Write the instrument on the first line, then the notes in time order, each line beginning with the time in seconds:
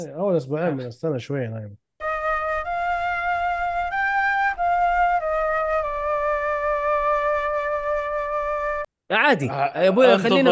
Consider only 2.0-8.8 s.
flute
2.00 D#5
2.64 F5
3.90 G5
4.56 F5
5.19 D#5
5.83 D5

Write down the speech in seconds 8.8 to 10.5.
عادي. آه، يا أبوي خلينا.